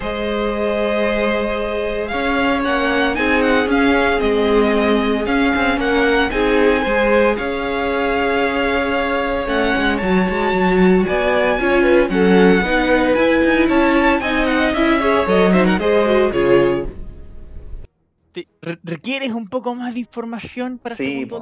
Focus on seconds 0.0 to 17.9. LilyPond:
<<
  \new Staff \with { instrumentName = "violin" } { \time 4/4 \tempo 4 = 114 dis''1 | f''4 fis''4 gis''8 fis''8 f''4 | dis''2 f''4 fis''4 | gis''2 f''2~ |
f''2 fis''4 a''4~ | a''4 gis''2 fis''4~ | fis''4 gis''4 a''4 gis''8 fis''8 | e''4 dis''8 e''16 fis''16 dis''4 cis''4 | }
  \new Staff \with { instrumentName = "violin" } { \time 4/4 c''1 | cis''2 gis'2~ | gis'2. ais'4 | gis'4 c''4 cis''2~ |
cis''1~ | cis''4 d''4 cis''8 b'8 a'4 | b'2 cis''4 dis''4~ | dis''8 cis''4 c''16 ais'16 c''4 gis'4 | }
  \new Staff \with { instrumentName = "viola" } { \time 4/4 gis'1~ | gis'4 cis'4 dis'4 cis'4 | c'2 cis'2 | dis'4 gis'2.~ |
gis'2 cis'4 fis'4~ | fis'2 f'4 cis'4 | dis'4 e'2 dis'4 | e'8 gis'8 a'8 dis'8 gis'8 fis'8 f'4 | }
  \new Staff \with { instrumentName = "cello" } { \time 4/4 gis1 | cis'4 ais4 c'4 cis'4 | gis2 cis'8 c'8 ais4 | c'4 gis4 cis'2~ |
cis'2 a8 gis8 fis8 gis8 | fis4 b4 cis'4 fis4 | b4 e'8 dis'8 cis'4 c'4 | cis'4 fis4 gis4 cis4 | }
>>